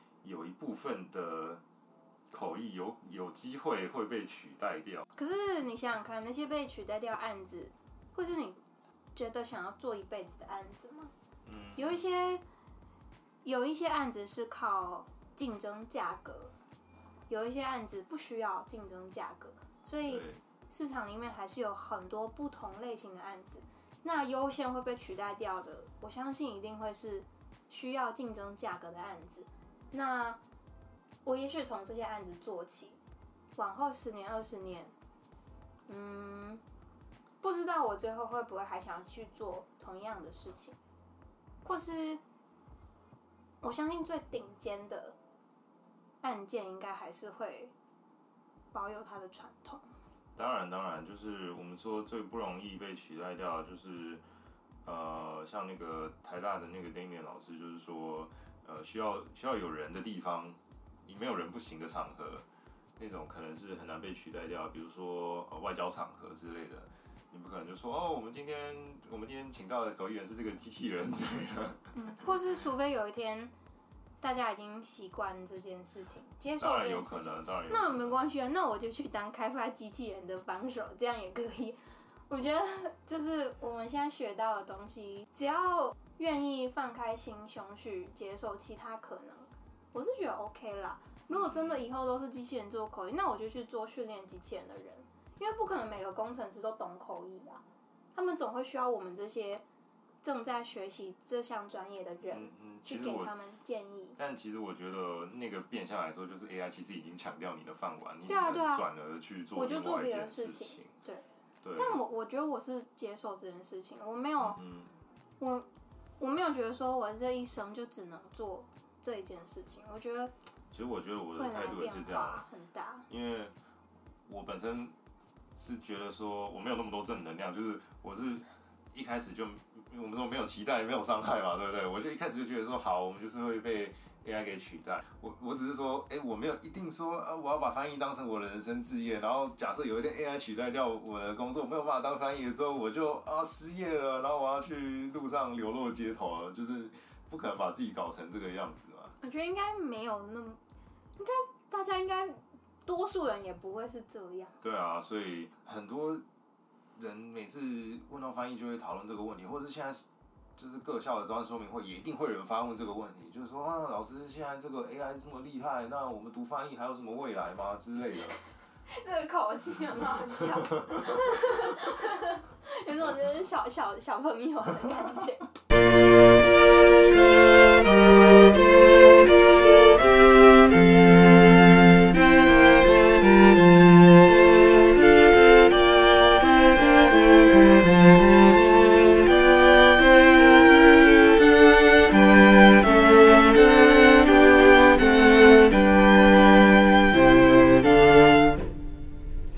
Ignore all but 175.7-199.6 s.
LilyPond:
<<
  \new Staff \with { instrumentName = "violin" } { \time 4/4 \tempo 4 = 84 d''2 f''4 dis''4 | c''4 d''4 e''4 f''4~ | f''4 g''4 a''2~ | a''4 f''4 g''2~ |
g''4 a''2 g''4~ | g''2 fis''4 g''4 | e''4 fis''4 g''4 fis''4 | g''2. f''4 | }
  \new Staff \with { instrumentName = "violin" } { \time 4/4 f'4 ais'4 c''4 ais'4 | c''4 ais'8 a'8 g'4 a'4~ | a'4 c''4. ais'8 c''4~ | c''4 a'4 d''4 c''4~ |
c''2. d''4 | c''8 ais'4 a'4. b'4 | a'2 g'4 a'4 | b'2 c''4 a'4 | }
  \new Staff \with { instrumentName = "viola" } { \time 4/4 ais4 f'2 g'4 | f'2 c'2~ | c'4 e'4 f'2~ | f'2. e'8 d'8 |
e'4 f'2. | e'2 d'2 | cis'4 d'2 c'4 | d'2 e'4 d'4 | }
  \new Staff \with { instrumentName = "cello" } { \time 4/4 ais,4 ais4 a4 g4 | a4 ais4 c'4 f4~ | f4 c'8 ais8 a8 g8 f4 | a4 d'8 c'8 ais4 c'8 ais8 |
a8 g8 f8 g8 a4 b4 | c'4 cis'4 d'4 g4 | a4 c'4 b4 a4 | g2 c4 d4 | }
>>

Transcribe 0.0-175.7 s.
有一部分的口译有有机会会被取代掉。可是你想想看，那些被取代掉案子，或是你。觉得想要做一辈子的案子吗？嗯，有一些有一些案子是靠竞争价格，有一些案子不需要竞争价格，所以市场里面还是有很多不同类型的案子。那优先会被取代掉的，我相信一定会是需要竞争价格的案子。那我也许从这些案子做起，往后十年、二十年，嗯。不知道我最后会不会还想要去做同样的事情，或是我相信最顶尖的案件应该还是会保有它的传统。当然，当然，就是我们说最不容易被取代掉，就是 呃，像那个台大的那个 Damian 老师，就是说 呃，需要需要有人的地方，你没有人不行的场合，那种可能是很难被取代掉，比如说呃外交场合之类的。你不可能就说哦，我们今天我们今天请到的口译员是这个机器人之类的。嗯，或是除非有一天大家已经习惯这件事情，接受这件事情，当然有可能，当然有。那没关系啊，那我就去当开发机器人的帮手，这样也可以。我觉得就是我们现在学到的东西，只要愿意放开心胸去接受其他可能，我是觉得 OK 啦。如果真的以后都是机器人做口译，那我就去做训练机器人的人。因为不可能每个工程师都懂口译啊，他们总会需要我们这些正在学习这项专业的人去给他们建议。但其实我觉得那个变相来说，就是 AI 其实已经抢掉你的饭碗，你只能转而去做另外一件事情。对，对。但我我觉得我是接受这件事情，我没有，我我没有觉得说我这一生就只能做这一件事情。我觉得，其实我觉得我的态度也是这样，很大，因为我本身。是觉得说我没有那么多正能量，就是我是一开始就我们说没有期待，没有伤害嘛，对不对？我就一开始就觉得说好，我们就是会被 AI 给取代。我我只是说，哎，我没有一定说啊，我要把翻译当成我的人生志业。然后假设有一天 AI 取代掉我的工作，我没有办法当翻译的时候，我就啊失业了，然后我要去路上流落街头了，就是 不可能把自己搞成这个样子嘛。我觉得应该没有那么，应该大家应该。多数人也不会是这样。对啊，所以很多人每次问到翻译就会讨论这个问题，或是现在 就是各校的招生说明会，也一定会有人发问这个问题，就是说啊，老师现在这个 AI 这么厉害，那我们读翻译还有什么未来吗之类的？这个口气很好笑，有种就是小小小朋友的感觉，